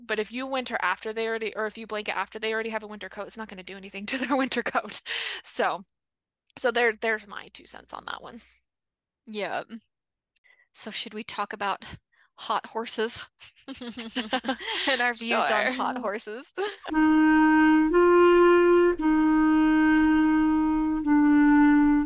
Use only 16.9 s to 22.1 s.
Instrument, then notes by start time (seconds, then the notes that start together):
clarinet
16.90 D#4
17.90 F4
18.98 D#4
21.02 D4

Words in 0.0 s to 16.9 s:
But if you winter after they already, or if you blanket after they already have a winter coat, it's not going to do anything to their winter coat. So, so there, there's my two cents on that one. Yeah. So should we talk about hot horses and our views sure. on hot horses?